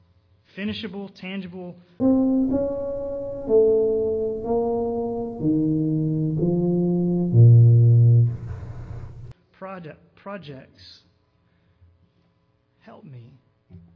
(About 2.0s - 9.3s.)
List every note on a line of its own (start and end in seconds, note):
2.00 2.48 C4
2.51 3.47 C#4
3.47 4.44 A3
4.44 5.40 A#3
5.40 6.36 D#3
6.40 7.32 F3
7.32 8.29 A#2